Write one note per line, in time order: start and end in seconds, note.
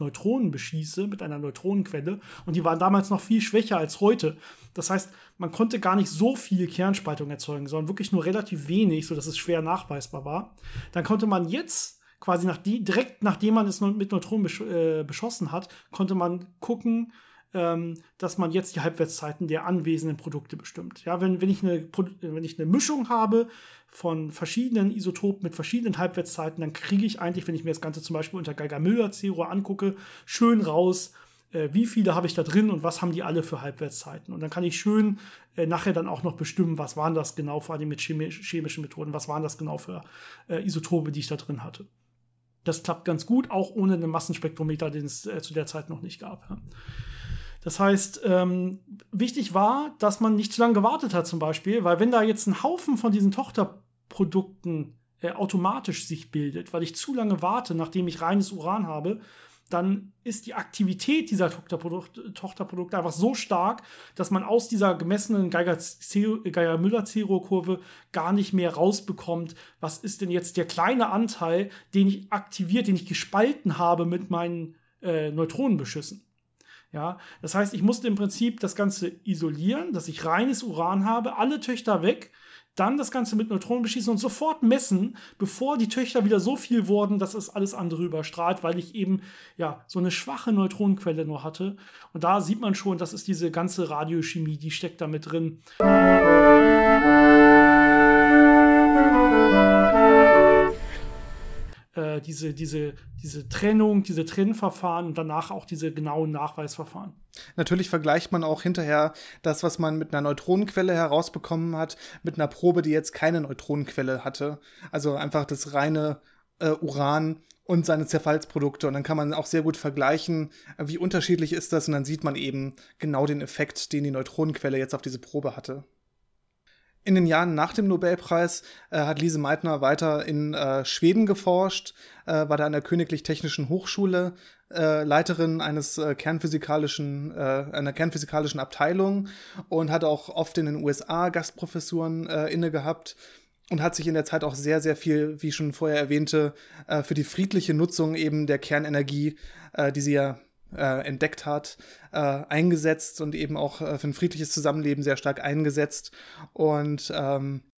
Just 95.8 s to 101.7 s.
95.80 96.00 G3
95.80 96.22 C#4
95.80 99.13 A4
95.80 96.20 E5
96.00 96.20 F#3
96.20 96.42 E3
96.20 96.82 D4
96.20 96.58 D5
96.42 96.59 D3
96.58 96.99 A3
96.58 96.98 E5
96.83 97.01 C#4
97.00 98.28 D3
97.00 99.89 D4
97.00 99.50 F#5
98.28 98.88 D4
98.94 99.10 C#4
99.10 99.29 B3
99.10 99.92 B4
99.29 99.49 A3
99.49 99.89 G3
99.49 100.09 E5
99.89 100.30 A3
99.89 100.29 C#4
99.89 100.73 A4
100.09 100.69 D5
100.30 100.70 D3
100.30 100.70 F#4